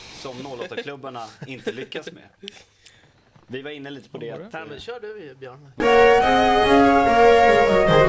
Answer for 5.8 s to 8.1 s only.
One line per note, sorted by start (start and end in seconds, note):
5.80 6.20 A#3
5.80 6.23 A#4
5.80 6.20 C#5
5.80 6.66 F#5
6.20 6.62 C4
6.20 7.05 G#4
6.20 6.82 D#5
6.64 7.06 C#4
6.64 7.66 F5
6.84 7.87 C#5
7.05 7.48 A#3
7.05 7.88 A#4
7.48 7.68 G#3
7.66 7.88 F#3
7.66 8.08 D#5
7.87 8.09 D#3
7.87 8.00 G#4
7.87 8.07 C5
8.00 8.09 F#4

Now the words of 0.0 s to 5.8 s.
som 08-klubbarna inte lyckas med? Vi var inne lite på det. Att, Nej, men kör du Björn.